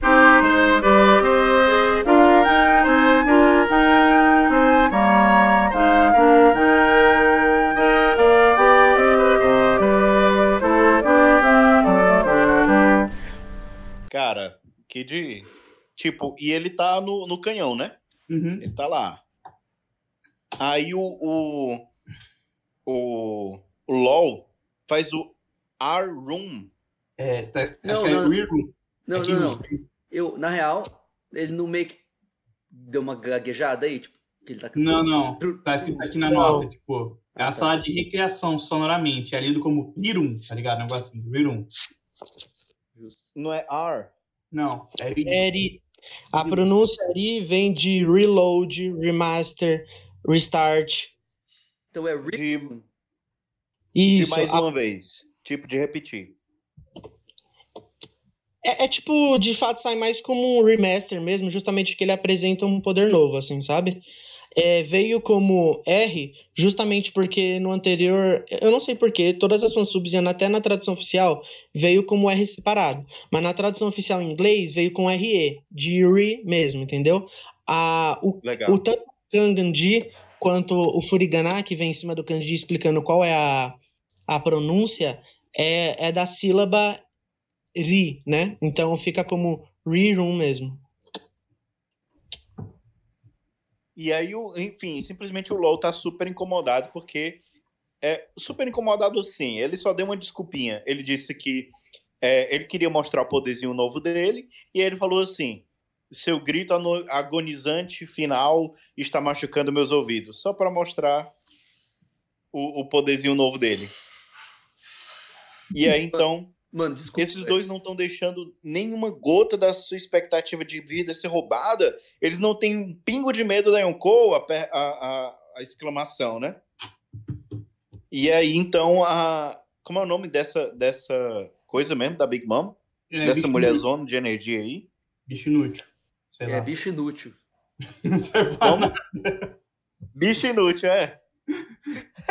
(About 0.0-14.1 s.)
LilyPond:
<<
  \new Staff \with { instrumentName = "flute" } { \time 4/4 \tempo 4 = 147 c''2 d''4 dis''4~ | dis''4 f''4 g''4 gis''4~ | gis''4 g''2 gis''4 | ais''2 f''2 |
g''1 | f''4 g''4 dis''2 | d''2 c''4 d''4 | e''4 d''4 c''4 b'4 | }
  \new Staff \with { instrumentName = "oboe" } { \time 4/4 g'4 c''4 b'4 c''4~ | c''4 ais'2 c''4 | ais'2. c''4 | cis''2 c''4 ais'4~ |
ais'2. dis''4 | d''2~ d''8 b'8 c''4 | b'2 a'4 g'4~ | g'4 a'4 g'8 fis'8 g'4 | }
  \new Staff \with { instrumentName = "clarinet" } { \time 4/4 dis'2 g'2 | gis'4 f'4 dis'2 | f'4 dis'2. | ais2 dis'4 d'4 |
dis'2. ais'4~ | ais'4 g'2.~ | g'2 e'4 d'4 | c'4. a8 d'2 | }
  \new Staff \with { instrumentName = "bassoon" } { \time 4/4 c'4 gis4 g4 c'4~ | c'4 d'4 dis'4 c'4 | d'4 dis'2 c'4 | g2 gis4 ais4 |
dis2. dis'4 | ais4 b4 c'4 c4 | g2 a4 b4 | c'4 fis4 d4 g4 | }
>>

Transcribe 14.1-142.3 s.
Cara, Kid. Tipo, e ele tá no, no canhão, né? Uhum. Ele tá lá. Aí o. O, o, o LOL faz o R-Room. É, tá, acho Não, que é não. Reroom. Não, não, no- não. Eu, na real, ele não meio que deu uma gaguejada aí, tipo, que ele tá Não, não. Tá escrito aqui na Não. nota, tipo, é Ah, a tá. sala de recreação sonoramente. É lido como Pirum, tá ligado? Um negócio assim, Pirum. Justo. Não é R. Não, é. Eri, a pronúncia Eri vem de reload, remaster, restart. Então é De, Rhythm. de Isso. mais a- uma vez. Tipo, de repetir. é, é tipo, de fato, sai mais como um remaster mesmo, justamente porque ele apresenta um poder novo, assim, sabe? É, veio como R, justamente porque no anterior, eu não sei porquê, todas as fansubs, e até na tradução oficial, veio como R separado. Mas na tradução oficial em inglês, veio com RE, de Re mesmo, entendeu? A, o Legal. O tanto o Kanganji quanto o Furigana, que vem em cima do kanji explicando qual é a, a pronúncia, é, é da sílaba ri, né? Então fica como ri-rum mesmo. E aí, enfim, simplesmente o LoL tá super incomodado, porque. É super incomodado sim. Ele só deu uma desculpinha. Ele disse que é, ele queria mostrar o poderzinho novo dele, e ele falou assim: seu grito agonizante final está machucando meus ouvidos. Só para mostrar o, o poderzinho novo dele. E aí, então, Mano, desculpa. esses dois não estão deixando nenhuma gota da sua expectativa de vida ser roubada. Eles não têm um pingo de medo da Yonkou, a, a, a, a exclamação, né? E aí, então, a. Como é o nome dessa, dessa coisa mesmo, da Big Mom? É, dessa bicho mulher inútil. zona de energia aí? Bicho inútil. Sei É lá. bicho inútil. Não serve pra Como? nada. Bicho inútil, é.